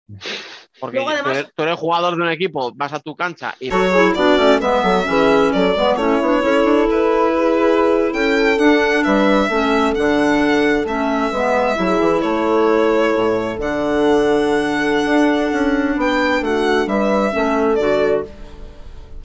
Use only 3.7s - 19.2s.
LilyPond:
<<
  \new Staff \with { instrumentName = "violin" } { \time 4/4 \tempo 4 = 132 cis''4 d''4 e''2 | d''4 cis''2 b'4~ | b'4.~ b'16 g''4 fis''4 e''16~ | e''4.~ e''16 fis''2 e''16~ |
e''2~ e''8. cis''4~ cis''16~ | cis''4.~ cis''16 fis''2~ fis''16~ | fis''2. g''4 | fis''4 e''2 d''4 | }
  \new Staff \with { instrumentName = "horn" } { \time 4/4 a'8 gis'8 fis'4 b'8 a'8 gis'4 | a'8 b'8 e'4 a'2 | gis'4.~ gis'16 a'2 b'16~ | b'8. a'2.~ a'16~ |
a'8. b'4 gis'4 a'4~ a'16~ | a'1~ | a'2. b'4 | fis'4 b'4 a'2 | }
  \new Staff \with { instrumentName = "clarinet" } { \time 4/4 fis'8 e'8 d'8 cis'8 b4 cis'4~ | cis'8 b8 cis'8 d'8 e'2~ | e'2~ e'8. d'4~ d'16~ | d'8. cis'4 d'2 cis'16~ |
cis'8. b4 e'2~ e'16~ | e'4.~ e'16 d'2~ d'16~ | d'1~ | d'2 cis'4 fis'4 | }
  \new Staff \with { instrumentName = "bassoon" } { \time 4/4 fis4 b8 a8 gis8 fis8 e4 | fis8 gis8 a8 b8 cis'8 d'8 e'4~ | e'4.~ e'16 cis'4 d'4 g16~ | g8. a4 d2 a16~ |
a8. gis4 fis8 e8 a4~ a16~ | a8. a,4 d2~ d16~ | d4 d'4 cis'4 b4 | a4 g4 a4 d4 | }
>>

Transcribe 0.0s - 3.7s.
Porque Luego, tú, eres, tú eres jugador de un equipo, vas a tu cancha y